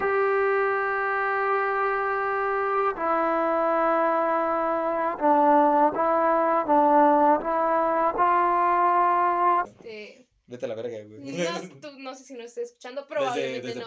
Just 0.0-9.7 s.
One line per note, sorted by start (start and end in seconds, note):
0.00 2.95 G4
2.96 5.18 E4
5.19 5.93 D4
5.95 6.66 E4
6.66 7.40 D4
7.40 8.14 E4
8.17 9.65 F4